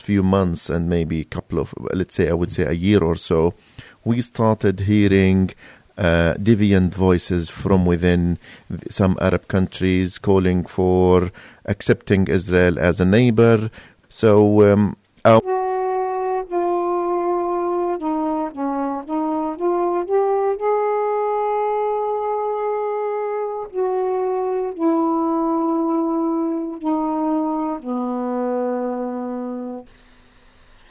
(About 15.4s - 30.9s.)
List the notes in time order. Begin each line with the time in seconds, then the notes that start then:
15.40 F#4
16.45 F4
17.98 D#4
18.51 C#4
19.04 D#4
19.56 F4
20.04 G4
20.56 G#4
23.69 F#4
24.73 E4
26.77 D#4
27.79 B3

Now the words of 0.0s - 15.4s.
few months and maybe a couple of, let's say, I would say a year or so, we started hearing uh, deviant voices from within some Arab countries calling for accepting Israel as a neighbor. So, um, are